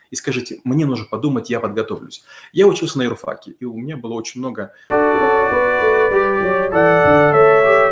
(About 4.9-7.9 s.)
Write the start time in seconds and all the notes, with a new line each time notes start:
4.90 D4 F#4 A4 D5
5.20 C#4
5.50 B3 B4
5.80 A3
6.09 G3 G4
6.41 F#3 C#5
6.71 E3 A4 D5 F#5
7.04 D3
7.32 A3 C#5 E5
7.64 G4